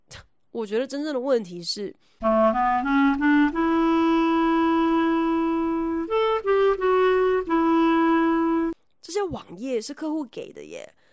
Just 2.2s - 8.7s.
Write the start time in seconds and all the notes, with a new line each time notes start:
2.22 A3
2.53 B3
2.83 C#4
3.18 D4
3.52 E4
6.08 A4
6.44 G4
6.77 F#4
7.46 E4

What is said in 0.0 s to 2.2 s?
我觉得真正的问题是，